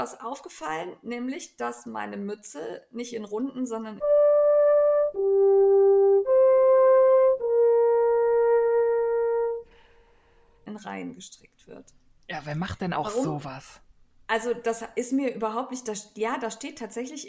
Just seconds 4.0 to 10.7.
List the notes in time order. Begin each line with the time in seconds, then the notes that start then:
4.00 D5
5.14 G4
6.25 C5
7.40 A#4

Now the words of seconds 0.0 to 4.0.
was aufgefallen, nämlich, dass meine Mütze nicht in Runden, sondern